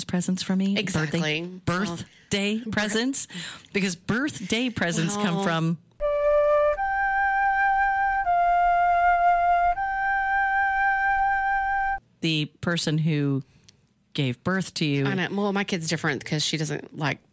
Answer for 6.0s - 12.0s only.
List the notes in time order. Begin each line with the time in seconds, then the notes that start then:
6.00 D5
6.76 G5
8.24 F5
9.75 G5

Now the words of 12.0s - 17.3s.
the person who gave birth to you. I know. Well, my kid's different because she doesn't like